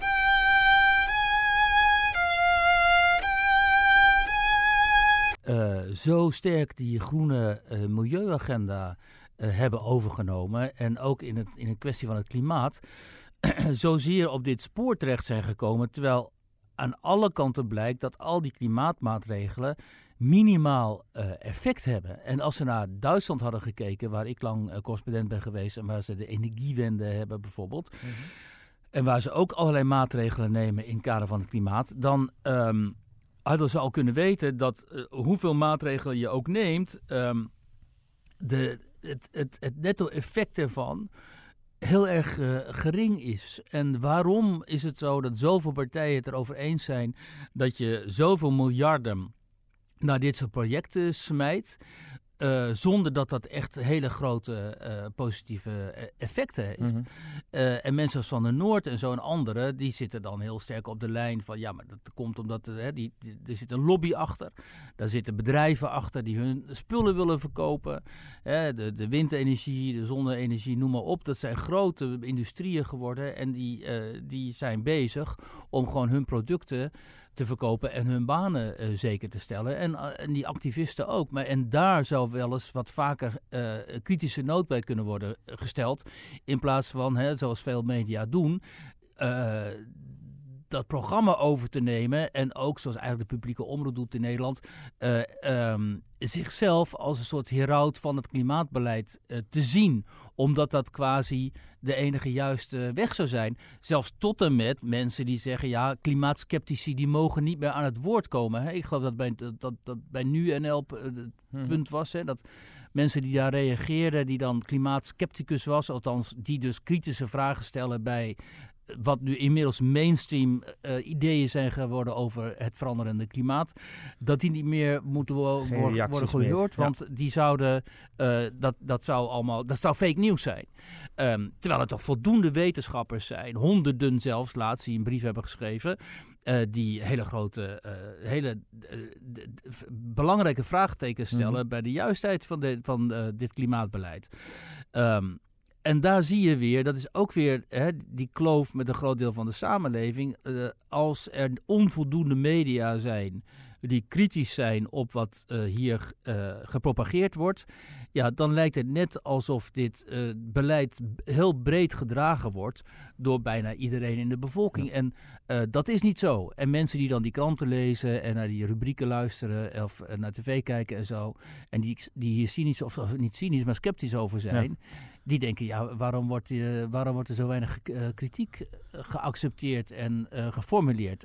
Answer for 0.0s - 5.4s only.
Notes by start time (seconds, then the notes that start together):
0.00 G5
1.08 G#5
2.14 F5
3.21 G5
4.26 G#5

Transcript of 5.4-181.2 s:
zo sterk die groene milieuagenda hebben overgenomen. En ook in, het, in een kwestie van het klimaat, zozeer op dit spoor terecht zijn gekomen. Terwijl aan alle kanten blijkt dat al die klimaatmaatregelen minimaal effect hebben. En als ze naar Duitsland hadden gekeken, waar ik lang correspondent ben geweest en waar ze de energiewende hebben bijvoorbeeld. Mhm en waar ze ook allerlei maatregelen nemen in het kader van het klimaat, dan um, hadden ze al kunnen weten dat uh, hoeveel maatregelen je ook neemt, um, de, het, het, het netto-effect ervan heel erg uh, gering is. En waarom is het zo dat zoveel partijen het erover eens zijn dat je zoveel miljarden naar dit soort projecten smijt? Uh, zonder dat dat echt hele grote uh, positieve eh, effecten heeft. Mm -hmm. uh, en mensen als Van der Noord en zo en anderen, die zitten dan heel sterk op de lijn van ja, maar dat komt omdat er, die, die, er zit een lobby achter. Daar zitten bedrijven achter die hun spullen willen verkopen. Hè, de, de windenergie, de zonne-energie, noem maar op. Dat zijn grote industrieën geworden en die, die zijn bezig om gewoon hun producten te verkopen en hun banen uh, zeker te stellen. En, uh, en, die activisten ook. Maar, en daar zou wel eens wat vaker uh, kritische nood bij kunnen worden gesteld. In plaats van, hè, zoals veel media doen, dat programma over te nemen. En ook, zoals eigenlijk de publieke omroep doet in Nederland, uh, um, zichzelf als een soort heraut van het klimaatbeleid uh, te zien. Omdat dat quasi de enige juiste weg zou zijn. Zelfs tot en met mensen die zeggen, ja, klimaatskeptici die mogen niet meer aan het woord komen. Hè? Ik geloof dat bij, dat, dat, bij NuNL uh, het hmm. punt was, hè, dat mensen die daar reageerden, die dan klimaatskepticus was, althans die dus kritische vragen stellen bij wat nu inmiddels mainstream uh, ideeën zijn geworden over het veranderende klimaat, dat die niet meer moeten wo worden gehoord. Want die zouden, uh, dat, dat zou allemaal, dat zou fake nieuws zijn. Um, terwijl er toch voldoende wetenschappers zijn, honderden zelfs, laatst die een brief hebben geschreven, uh, die hele grote, hele belangrijke vraagtekens stellen mm -hmm. bij de juistheid van, de, van dit klimaatbeleid. Um, en daar zie je weer, dat is ook weer hè, die kloof met een groot deel van de samenleving. Uh, als er onvoldoende media zijn die kritisch zijn op wat uh, hier uh, gepropageerd wordt, ja, dan lijkt het net alsof dit beleid heel breed gedragen wordt door bijna iedereen in de bevolking. Ja. En dat is niet zo. En mensen die dan die kranten lezen en naar die rubrieken luisteren of naar tv kijken en zo, en die, die hier cynisch of, of niet cynisch, maar sceptisch over zijn, ja. Die denken, ja, waarom wordt, waarom wordt er zo weinig kritiek geaccepteerd en geformuleerd?